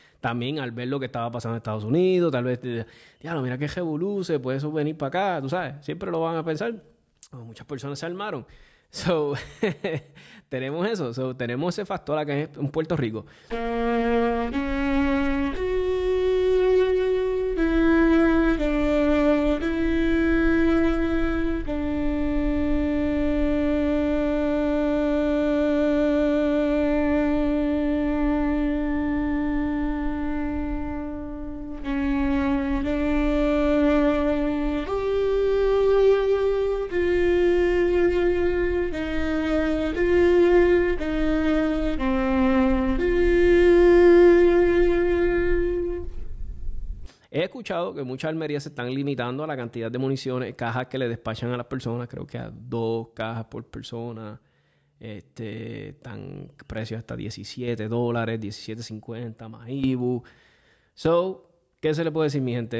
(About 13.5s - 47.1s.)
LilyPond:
\new Staff \with { instrumentName = "viola" } { \time 4/4 \tempo 4 = 59 ais4 cis'4 fis'2 | e'4 d'4 e'2 | d'1~ | d'1~ |
d'2 cis'4 d'4~ | d'4 g'2 f'4~ | f'4 dis'4 f'4 dis'4 | c'4 f'2. | }